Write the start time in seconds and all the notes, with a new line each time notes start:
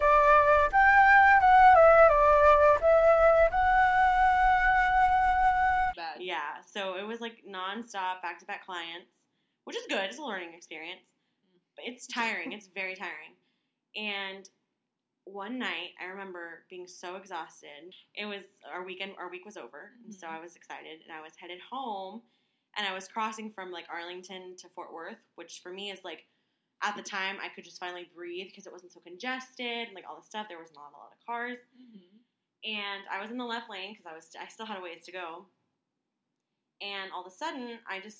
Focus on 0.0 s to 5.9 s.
0.00 D5
0.72 G5
1.40 F#5
1.75 E5
2.08 D5
2.80 E5
3.50 F#5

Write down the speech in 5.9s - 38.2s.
bad. yeah. So it was like nonstop back to back clients, which is good. It's a learning experience, but it's tiring. it's very tiring. And one night, I remember being so exhausted. It was our weekend. Our week was over, and so Mhm. I was excited, and I was headed home, and I was crossing from like Arlington to Fort Worth, which for me is like. At the time, I could just finally breathe because it wasn't so congested and like all the stuff. There was not a lot of cars Mm-hmm. and I was in the left lane because I was I still had a ways to go. And all of a sudden, I just